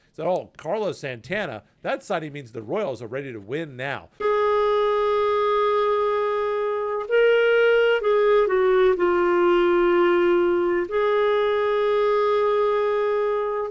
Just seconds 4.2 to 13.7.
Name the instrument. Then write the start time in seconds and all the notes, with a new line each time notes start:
clarinet
4.20 G#4
7.08 A#4
8.01 G#4
8.47 F#4
8.96 F4
10.88 G#4